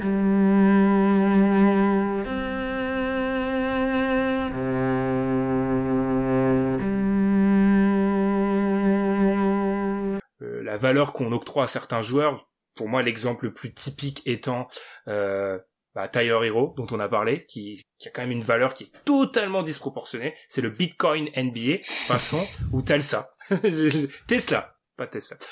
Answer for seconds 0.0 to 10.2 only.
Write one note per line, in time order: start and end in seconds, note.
0.00 2.24 G3
2.24 4.51 C4
4.51 6.78 C3
6.80 10.20 G3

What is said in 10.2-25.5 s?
euh, la valeur qu'on octroie à certains joueurs. Pour moi l'exemple le plus typique étant euh, bah, Tyler Hero, dont on a parlé, qui, a quand même une valeur qui est totalement disproportionnée. C'est le Bitcoin NBA, façon, ou Telsa. Tesla, pas Tesla.